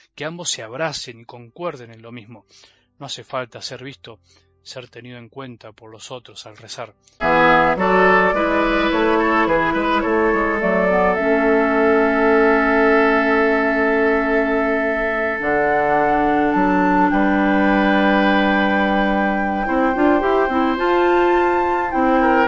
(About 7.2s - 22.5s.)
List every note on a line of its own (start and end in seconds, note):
7.20 7.76 E3
7.20 7.77 B3
7.20 7.76 G#4
7.20 7.76 E5
7.76 8.32 F#3
7.76 8.33 F#4
7.76 8.34 A4
7.76 8.91 D5
8.32 8.89 G#3
8.32 10.59 E4
8.32 9.18 B4
8.91 9.46 A3
8.91 9.47 C#5
9.18 9.47 A4
9.46 9.74 E3
9.46 9.73 G#4
9.46 10.00 B4
9.73 10.02 G#3
9.73 10.01 B4
10.00 10.33 A3
10.00 17.10 A4
10.00 10.57 C#5
10.33 10.61 G#3
10.59 11.17 F#3
10.59 10.87 A3
10.59 11.14 D5
10.90 11.16 B3
11.14 15.41 A3
11.14 15.39 C#4
11.14 15.39 E5
15.39 16.54 D3
15.39 19.64 D4
15.39 16.52 F#5
16.52 17.11 F#3
16.52 17.08 A5
17.10 19.67 G3
17.10 19.67 B4
17.10 20.77 G5
19.64 19.95 C4
19.64 19.93 E4
19.64 22.21 C5
19.94 20.22 D4
19.94 20.20 F4
20.20 20.48 E4
20.20 20.48 G4
20.48 20.76 C4
20.48 20.76 E4
20.76 21.90 F4
20.76 21.92 F4
20.76 21.91 A5
21.90 22.48 C4
21.90 22.46 E4
21.90 22.47 G5
22.21 22.48 A#4